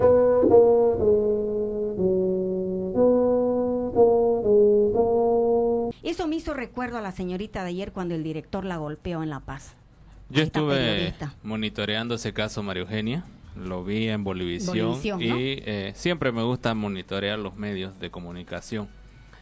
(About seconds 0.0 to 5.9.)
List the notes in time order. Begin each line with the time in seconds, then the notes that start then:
0.00 B3
0.49 A#3
0.99 G#3
1.97 F#3
2.94 B3
3.95 A#3
4.43 G#3
4.94 A#3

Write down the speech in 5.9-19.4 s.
Eso me hizo recuerdo a la señorita de ayer cuando el director la golpeó en La Paz. Yo estuve periodista. monitoreando ese caso, María Eugenia. Lo vi en Bolivisión, Bolivisión, y ¿no? eh, siempre me gusta monitorear los medios de comunicación.